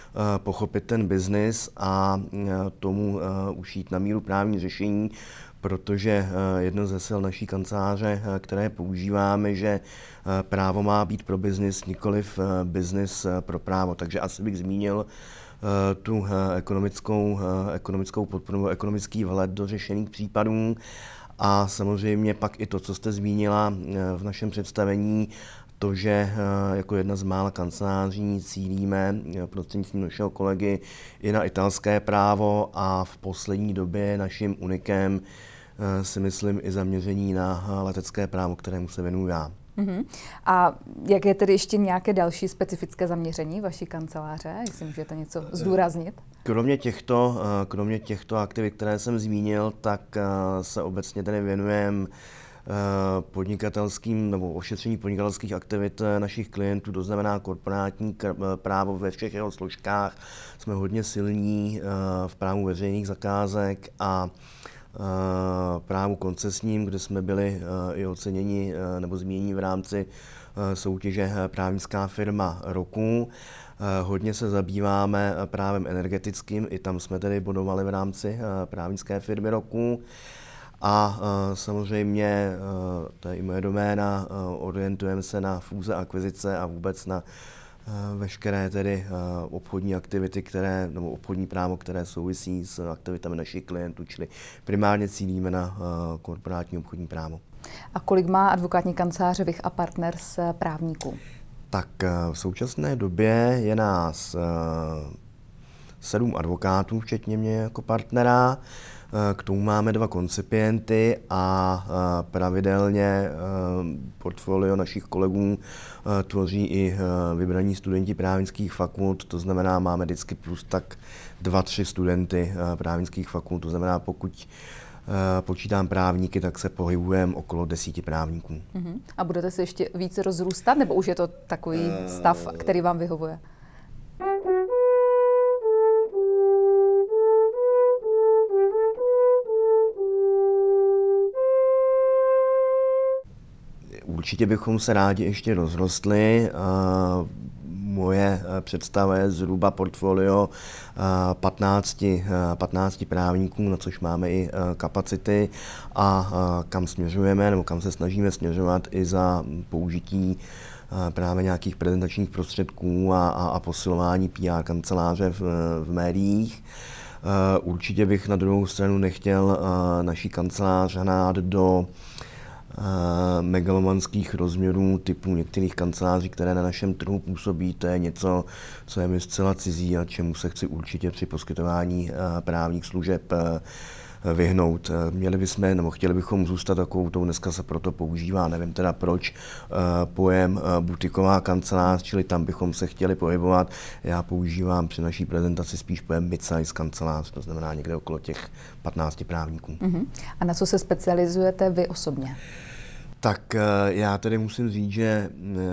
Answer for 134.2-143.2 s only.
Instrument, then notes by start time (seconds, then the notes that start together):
horn
134.20 G4
134.45 F#4
134.68 B4
135.61 A4
136.12 G4
137.07 A4
137.52 B4
138.02 A4
138.49 G4
138.71 A4
138.97 B4
139.45 A4
139.96 G4
141.33 C5